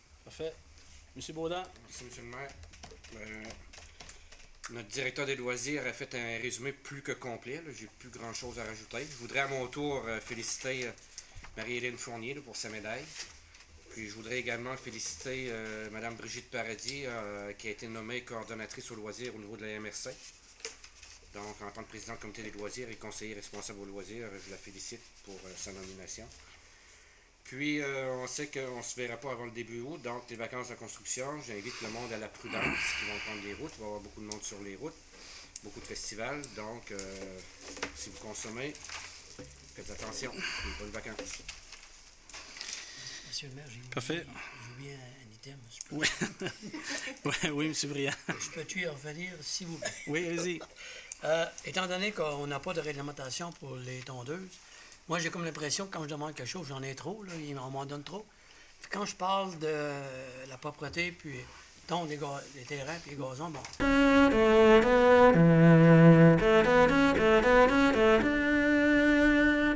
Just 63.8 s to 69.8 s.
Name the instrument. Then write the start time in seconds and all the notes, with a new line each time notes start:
cello
63.80 C#4
64.31 A3
64.82 B3
65.33 E3
66.39 A3
66.64 B3
66.89 C#4
67.18 A3
67.43 B3
67.69 C#4
67.94 A3
68.21 D4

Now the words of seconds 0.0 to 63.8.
Parfait. Monsieur Baudin. Merci, Monsieur le maire. Euh, notre directeur des loisirs a fait un résumé plus que complet. là. J'ai plus grand-chose à rajouter. Je voudrais à mon tour euh, féliciter euh, Marie-Hélène Fournier pour sa médaille. Puis je voudrais également féliciter euh, Mme Brigitte Paradis, qui a été nommée coordonnatrice aux loisirs au niveau de la MRC. Donc, en tant que président du comité des loisirs et conseiller responsable aux loisirs, je la félicite pour sa nomination. Puis, euh, on sait qu'on ne se verra pas avant le début août, donc les vacances de construction, j'invite le monde à la prudence, qui vont prendre les routes. Il va y avoir beaucoup de monde sur les routes, beaucoup de festivals. Donc, euh, si vous consommez, faites attention. Et bonnes vacances. Monsieur le maire, j'ai Parfait. j'ai oublié un, item. Je peux- Oui. Ouais, oui, M. Briand. Je peux-tu y revenir, s'il vous plaît? Oui, allez-y. Euh, étant donné qu'on n'a pas de réglementation pour les tondeuses, moi, j'ai comme l'impression que quand je demande quelque chose, j'en ai trop, on m'en donne trop. Puis quand je parle de la propreté, puis tondre les, ga- les terrains, puis les gazons, bon,